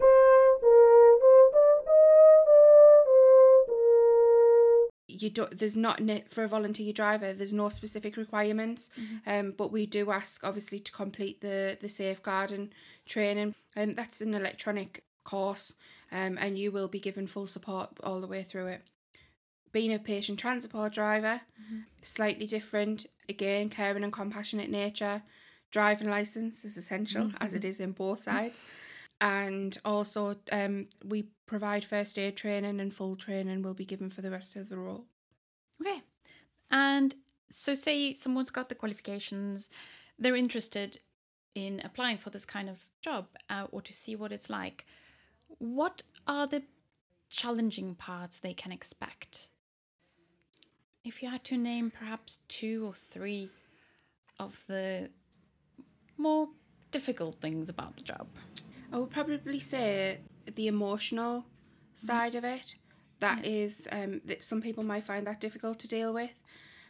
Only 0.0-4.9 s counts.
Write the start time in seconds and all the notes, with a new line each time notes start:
0.00 C5
0.62 A#4
1.21 C5
1.52 D5
1.86 D#5
2.46 D5
3.05 C5
3.68 A#4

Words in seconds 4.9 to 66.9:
you don't there's not for a volunteer driver there's no specific requirements. Um but we do ask obviously to complete the the safeguarding training. And that's an electronic course um and you will be given full support all the way through it. Being a patient transport driver slightly different. Again caring and compassionate nature. Driving license is essential as it is in both sides and also um, we provide first aid training and full training will be given for the rest of the role. Okay. And so, say someone's got the qualifications, they're interested in applying for this kind of job uh, or to see what it's like. What are the challenging parts they can expect? If you had to name perhaps two or three of the more difficult things about the job. I would probably say the emotional side of it. That is um, that some people might find that difficult to deal with.